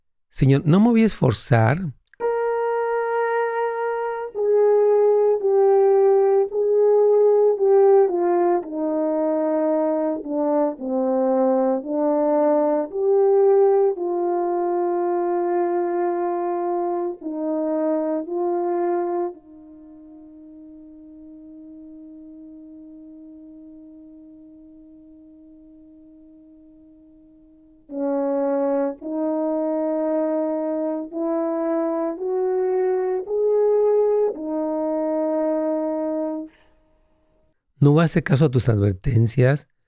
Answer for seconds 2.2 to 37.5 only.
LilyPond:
\new Staff \with { instrumentName = "horn" } { \time 4/4 \tempo 4 = 56 ais'2 gis'4 g'4 | gis'4 g'8 f'8 dis'4. d'8 | c'4 d'4 g'4 f'4~ | f'2 dis'4 f'4 |
dis'1~ | dis'1 | cis'4 dis'2 e'4 | fis'4 gis'4 dis'2 | }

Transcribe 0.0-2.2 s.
Señor, no me voy a esforzar,